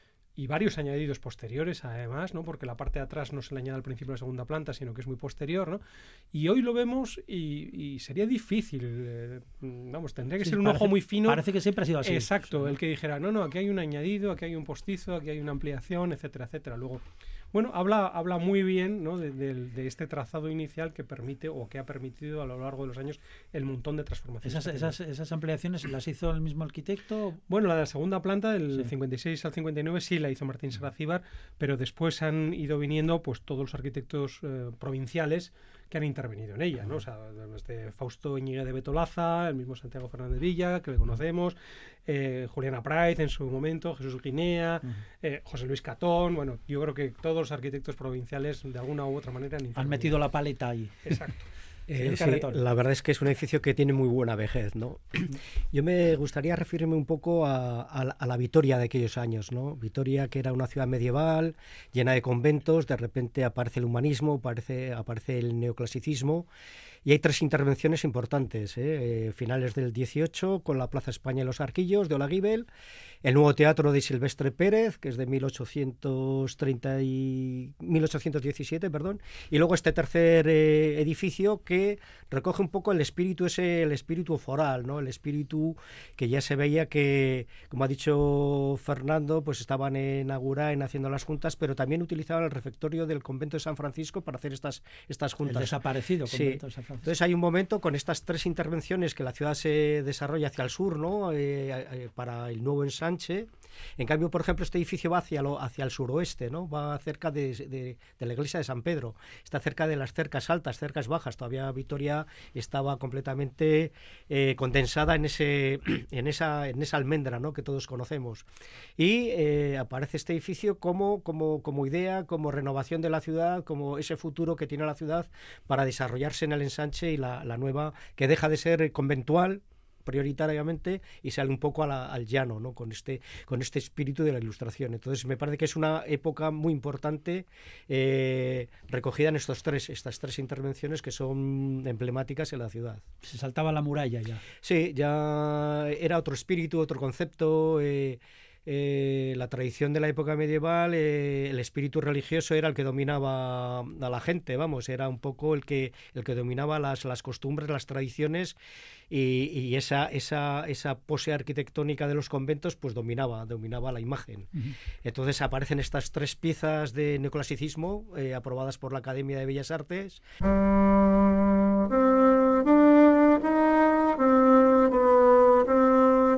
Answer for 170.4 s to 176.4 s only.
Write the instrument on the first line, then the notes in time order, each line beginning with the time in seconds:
bassoon
170.41 G3
171.89 C4
172.64 D4
173.42 D#4
174.17 C4
174.90 B3
175.66 C4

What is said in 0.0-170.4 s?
y varios añadidos posteriores además, ¿no? Porque la parte de atrás no se le añade al principio de la segunda planta, sino que es muy posterior, ¿no? Y hoy lo vemos y, y sería difícil, eh, vamos, tendría que Sí, ser un parece- ojo muy fino. Parece que siempre ha sido así. Exacto, el que dijera, no, no, aquí hay un añadido, aquí hay un postizo, aquí hay una ampliación, etcétera, etcétera. Luego, bueno, habla, habla muy bien ¿no? de, de- de este trazado inicial que permite o que ha permitido a lo largo de los años el montón de transformaciones. Esas, ampliaciones las hizo el mismo arquitecto. Bueno, la de la segunda planta, del Sí. 56 al 59, sí la hizo Martín Saracíbar, pero después han ido viniendo pues todos los arquitectos eh, provinciales que han intervenido en ella, ¿no? O sea, desde Fausto Íñigue de Betolaza, el mismo Santiago Fernández Villa, que le conocemos, eh, Juliana Price en su momento, Jesús Guinea, eh, José Luis Catón, bueno, yo creo que todos los arquitectos provinciales de alguna u otra manera han, Han metido la paleta ahí. Exacto. Eh, sí, la verdad es que es un edificio que tiene muy buena vejez, ¿no? Yo me gustaría referirme un poco a, a la- a la Vitoria de aquellos años, ¿no? Vitoria que era una ciudad medieval, llena de conventos, de repente aparece el humanismo, aparece, aparece el neoclasicismo, y hay tres intervenciones importantes, ¿eh? Eh, finales del 18, con la Plaza España y los Arquillos de Olaguibel, el nuevo teatro de Silvestre Pérez, que es de 1830 y 1817, perdón, y luego este tercer eh, edificio que recoge un poco el espíritu ese, el espíritu foral, ¿no? El espíritu que ya se veía que, como ha dicho Fernando, pues estaban en Agurain haciendo las juntas, pero también utilizaban el refectorio del convento de San Francisco para hacer estas, estas El juntas. desaparecido Sí. convento de San Francisco. Entonces hay un momento con estas tres intervenciones que la ciudad se desarrolla hacia el sur, ¿no? Eh, eh, para el nuevo ensanche. En cambio, por ejemplo, este edificio va hacia, lo, hacia el suroeste, ¿no? Va cerca de, de- de la iglesia de San Pedro. Está cerca de las cercas altas, cercas bajas. Todavía Vitoria estaba completamente eh, condensada en, ese, en, esa, en esa almendra, ¿no? Que todos conocemos. Y eh, aparece este edificio como, como, como idea, como renovación de la ciudad, como ese futuro que tiene la ciudad para desarrollarse en el ensanche y la, la nueva, que deja de ser conventual prioritariamente y sale un poco a la- al llano, ¿no? Con este, con este espíritu de la ilustración. Entonces me parece que es una época muy importante eh, recogida en estos tres, estas tres intervenciones que son emblemáticas en la ciudad. Se saltaba la muralla ya. Sí, ya era otro espíritu, otro concepto. eh, eh, la tradición de la época medieval, eh, el espíritu religioso era el que dominaba a la gente, vamos, era un poco el que, el que dominaba las, las costumbres, las tradiciones y, y esa, esa, esa pose arquitectónica de los conventos pues dominaba, dominaba la imagen. Entonces aparecen estas tres piezas de neoclasicismo eh, aprobadas por la Academia de Bellas Artes